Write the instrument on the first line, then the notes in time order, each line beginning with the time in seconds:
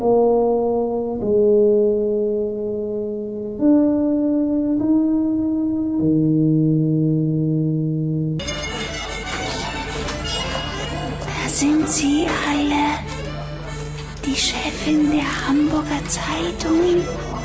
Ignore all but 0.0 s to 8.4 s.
tuba
0.00 A#3
1.21 G#3
3.58 D4
4.79 D#4
5.99 D#3